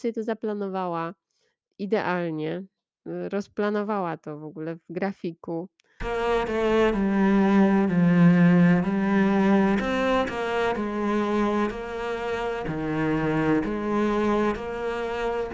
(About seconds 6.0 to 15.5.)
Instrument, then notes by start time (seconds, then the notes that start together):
cello
6.01 A#3
6.47 A3
6.93 G3
7.88 F3
8.83 G3
9.80 C4
10.28 A#3
10.75 G#3
11.70 A#3
12.67 D#3
13.64 G#3
14.55 A#3